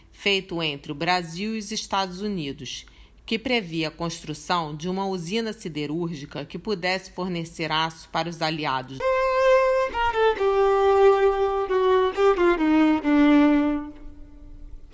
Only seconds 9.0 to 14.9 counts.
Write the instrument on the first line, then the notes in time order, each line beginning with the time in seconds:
violin
9.00 C5
9.92 A#4
10.13 A4
10.38 G4
11.68 F#4
12.15 G4
12.37 F4
12.57 D#4
13.02 D4